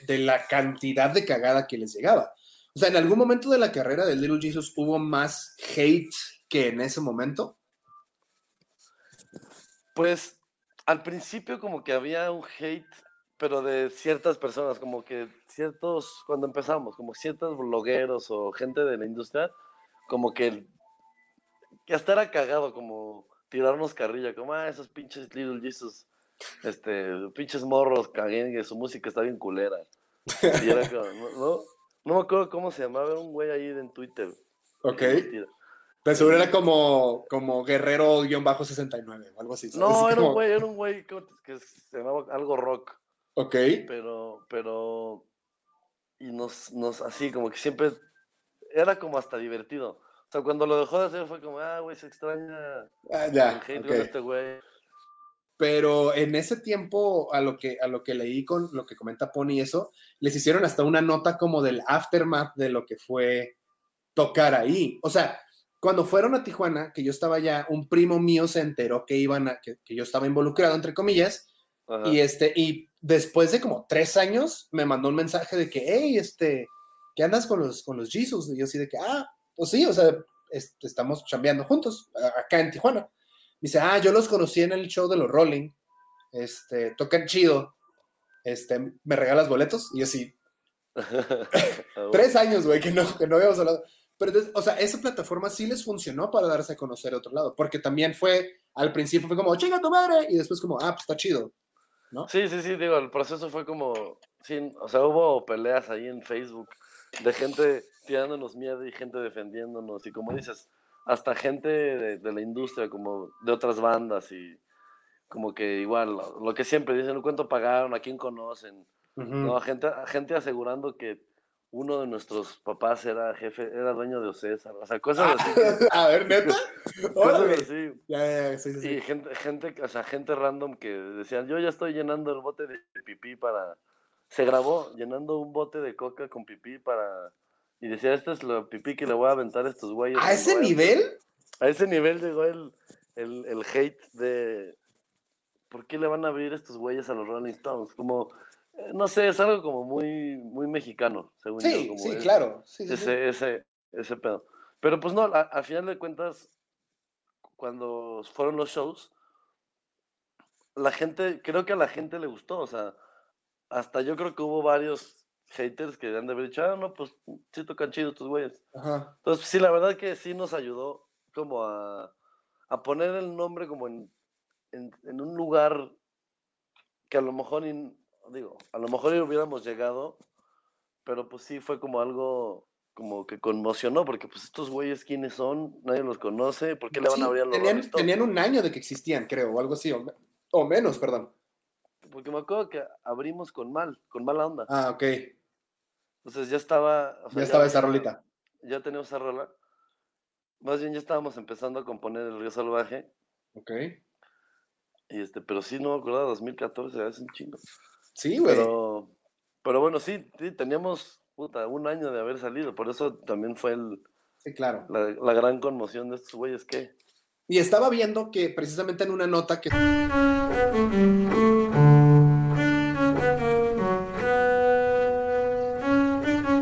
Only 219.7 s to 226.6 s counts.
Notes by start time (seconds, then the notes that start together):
219.71 D4
220.09 C#4
220.53 B3
220.72 A3
220.90 G3
221.33 A3
221.74 D3
222.56 D4
222.95 C#4
223.19 B3
223.38 A#3
223.78 F#3
224.20 B3
225.81 C#4
226.23 D4
226.44 C#4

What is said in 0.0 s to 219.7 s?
de la cantidad de cagada que les llegaba. O sea, en algún momento de la carrera de Little Jesus hubo más hate que en ese momento. Pues al principio como que había un hate, pero de ciertas personas, como que ciertos, cuando empezamos, como ciertos blogueros o gente de la industria, como que, que hasta era cagado, como tirarnos carrilla, como, ah, esos pinches Little Jesus, este, pinches morros, caguen, que su música está bien culera. Y era como, ¿no? ¿no? No me acuerdo cómo se llamaba, era un güey ahí en Twitter. Ok. De seguro era como, como guerrero-69 o algo así. ¿sabes? No, era un güey, era un güey que, se llamaba algo rock. Ok. pero, pero, y nos, nos, así, como que siempre, era como hasta divertido. O sea, cuando lo dejó de hacer fue como, ah, güey, se extraña Ah, ya. hate ok. con este güey. Pero en ese tiempo, a lo que, a lo que leí con lo que comenta Pony y eso, les hicieron hasta una nota como del aftermath de lo que fue tocar ahí. O sea, cuando fueron a Tijuana, que yo estaba allá, un primo mío se enteró que iban a, que, que yo estaba involucrado, entre comillas, Ajá. y este, y después de como tres años, me mandó un mensaje de que, hey, este, ¿qué andas con los, con los Jesus? Y yo así de que, ah, pues sí, o sea, es- estamos chambeando juntos, acá en Tijuana. Dice, ah, yo los conocí en el show de los Rolling, este, tocan chido, este, ¿me regalas boletos? Y yo así, Ah, tres años, güey, que no, que no habíamos hablado. Pero entonces, o sea, esa plataforma sí les funcionó para darse a conocer de otro lado, porque también fue, al principio fue como, chinga tu madre, y después como, ah, pues está chido. Sí, sí, sí, digo, el proceso fue como, sí, o sea, hubo peleas ahí en Facebook de gente tirándonos miedo y gente defendiéndonos, y como dices, hasta gente de, de la industria, como de otras bandas, y como que igual, lo, lo que siempre dicen, ¿cuánto pagaron? ¿A quién conocen? Ujú. No, gente, gente asegurando que uno de nuestros papás era jefe, era dueño de Océsar, o sea, cosas así. a ver, neta. cosas así. Ya, ya, ya, sí, sí, sí. Y gente, gente, o sea, gente random que decían, yo ya estoy llenando el bote de pipí para... Se grabó llenando un bote de coca con pipí para... Y decía, este es lo pipí que le voy a aventar a estos güeyes. ¿A ese nivel? A ese nivel llegó el, el, el hate de... ¿Por qué le van a abrir estos güeyes a los Rolling Stones? Como, no sé, es algo como muy, muy mexicano, según yo. Sí, como sí, es- claro. Sí, sí, sí. ese, ese, ese pedo. Pero pues no, a- al final de cuentas, cuando fueron los shows, la gente, creo que a la gente le gustó, o sea, hasta yo creo que hubo varios haters que han de haber dicho, ah, no, pues sí tocan chido tus güeyes. Ajá. Entonces, sí, la verdad que sí nos ayudó como a, a poner el nombre como en, en, en un lugar que a lo mejor, ni- digo, a lo mejor hubiéramos llegado, pero pues sí fue como algo como que conmocionó, porque pues estos güeyes quiénes son, nadie los conoce, ¿por qué le van Sí, a abrir a los tenían, tenían un año de que existían, creo, o algo así, o, me- o menos, perdón. Porque me acuerdo que abrimos con mal, con mala onda. Ah, ok. Entonces ya estaba... o sea, Ya estaba esa rolita. Ya teníamos esa rola. Más bien ya estábamos empezando a componer El Río Salvaje. Ok. Y este, pero sí, no me acuerdo, 2014, hace un chingo. Sí, güey. Pero, pero bueno, sí, sí, teníamos puta, un año de haber salido. Por eso también fue el- Sí, claro. la, la gran conmoción de estos güeyes que... Y estaba viendo que precisamente en una nota que